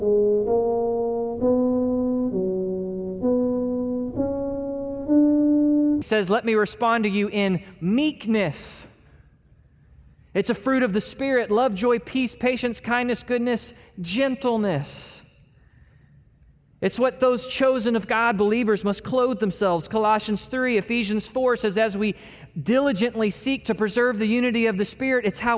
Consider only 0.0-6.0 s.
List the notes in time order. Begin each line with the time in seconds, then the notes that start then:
0.00 G#3
0.46 A#3
1.40 B3
2.31 F#3
3.21 B3
4.15 C#4
5.06 D4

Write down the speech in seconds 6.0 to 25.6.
says, Let me respond to you in meekness. It's a fruit of the Spirit love, joy, peace, patience, kindness, goodness, gentleness. It's what those chosen of God believers must clothe themselves. Colossians 3, Ephesians 4 says, as we diligently seek to preserve the unity of the Spirit, it's how